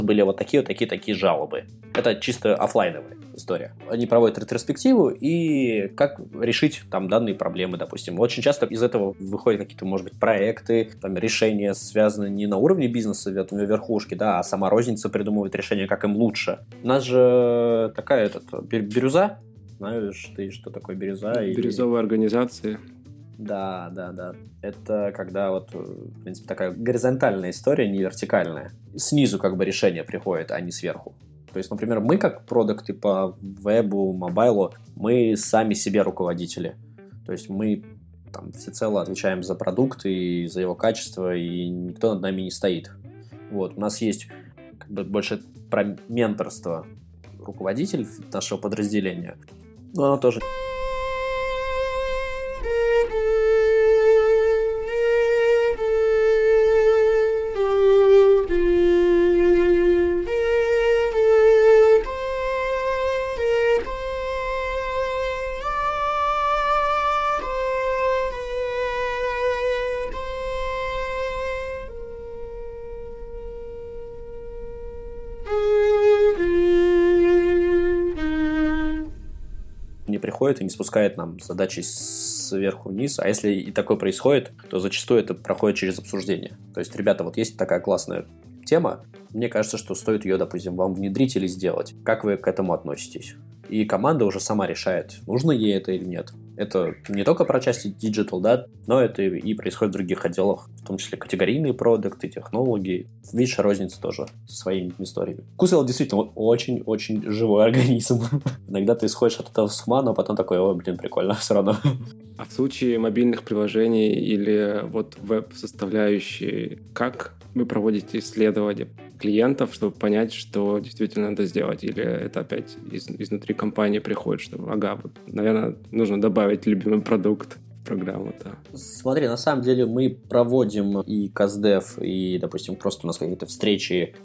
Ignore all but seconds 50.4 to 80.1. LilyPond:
\new Staff \with { instrumentName = "viola" } { \time 4/4 \tempo 4 = 67 c''2~ c''8 ais'8 a'4~ | a'4 ais'4 a'2 | g'4 f'2 ais'4 | a'4 c''4. ais'8 c''4~ |
c''4 d''2 c''4 | b'2 c''2 | ais'1 | gis'4 f'2 dis'4 | }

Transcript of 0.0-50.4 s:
были вот такие вот такие такие жалобы. Это чисто офлайновая история. Они проводят ретроспективу и как решить там данные проблемы, допустим. Очень часто из этого выходят какие-то, может быть, проекты, там, решения связаны не на уровне бизнеса, на верхушке, да, а сама розница придумывает решение, как им лучше. У нас же такая этот, бирюза, знаешь ты, что такое бирюза? Бирюзовые и... организации. Да, да, да. Это когда вот, в принципе, такая горизонтальная история, не вертикальная. Снизу как бы решение приходит, а не сверху. То есть, например, мы как продукты по вебу, мобайлу, мы сами себе руководители. То есть мы там всецело отвечаем за продукт и за его качество, и никто над нами не стоит. Вот, у нас есть как бы больше про менторство руководитель нашего подразделения, но она тоже